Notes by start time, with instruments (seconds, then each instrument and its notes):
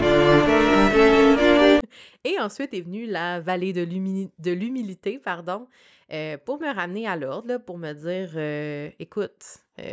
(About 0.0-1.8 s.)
0.00 cello D3, viola D4, violin F4 D5
0.45 cello A3, violin A#4 E5
0.73 cello G3
0.90 cello A3, viola C#4, violin A4
1.14 cello A#3
1.36 viola D4, violin F4 D5
1.59 violin G4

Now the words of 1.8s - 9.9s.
Et ensuite est venue la vallée de l'humilité, pardon, euh, pour me ramener à l'ordre, pour me dire, euh, écoute,